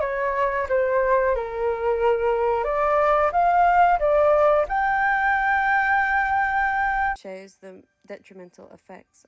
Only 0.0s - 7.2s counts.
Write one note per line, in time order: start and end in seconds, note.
0.00 0.67 C#5
0.69 1.35 C5
1.35 2.64 A#4
2.64 3.31 D5
3.32 3.98 F5
3.99 4.65 D5
4.68 7.16 G5